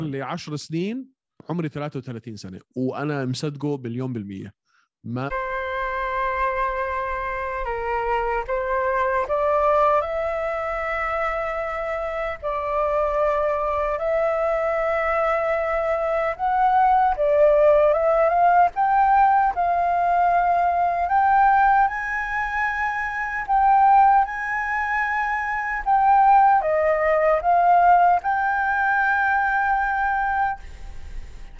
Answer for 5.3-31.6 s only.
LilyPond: \new Staff \with { instrumentName = "flute" } { \time 4/4 \tempo 4 = 76 c''2. ais'4 | c''4 d''4 e''2~ | e''4 d''2 e''4~ | e''2 fis''4 d''4 |
e''8 f''8 g''4 f''2 | g''4 gis''2 g''4 | gis''2 g''4 dis''4 | f''4 g''2. | }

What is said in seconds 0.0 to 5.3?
لي 10 سنين عمري 33 سنة وأنا مصدقه مليون بالمية. ما